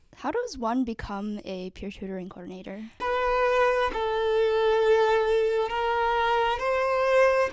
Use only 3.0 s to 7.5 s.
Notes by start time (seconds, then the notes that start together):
3.00 B4
3.93 A4
5.69 A#4
6.59 C5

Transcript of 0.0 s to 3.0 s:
How does one become a peer tutoring coordinator?